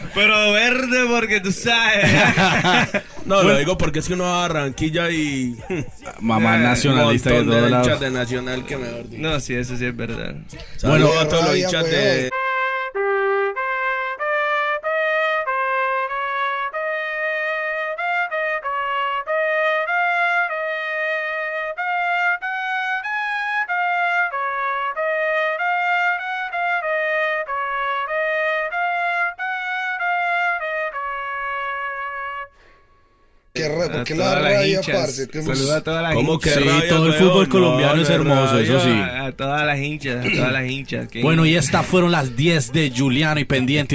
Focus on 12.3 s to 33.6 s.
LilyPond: \new Staff \with { instrumentName = "trumpet" } { \time 4/4 \tempo 4 = 95 c''4 g'4 c''4 d''4 | dis''4 c''4 cis''4 dis''4~ | dis''4 f''8 dis''8 cis''4 dis''4 | f''4 dis''2 f''4 |
fis''4 gis''4 f''4 cis''4 | dis''4 f''4 fis''8 f''8 dis''4 | cis''4 dis''4 f''4 fis''4 | f''4 dis''8 cis''2~ cis''8 | }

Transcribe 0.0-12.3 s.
Pero verde porque tú sabes. No, lo digo porque es que uno va a Barranquilla y. Mamá Eh, nacionalista de todos hinchas lados. de Nacional que mejor dicho. no, sí, eso sí es verdad. Saludos Qué a todos los hinchas weón, de.